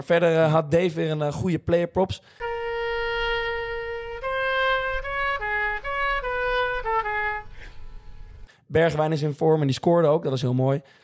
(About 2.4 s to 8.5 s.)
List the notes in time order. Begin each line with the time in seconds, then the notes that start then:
2.40 A#4
4.22 C5
5.02 C#5
5.39 G#4
5.83 C#5
6.22 B4
6.83 A4
7.03 G#4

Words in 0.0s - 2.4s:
Verder eh, had Dave weer een eh, goede player props.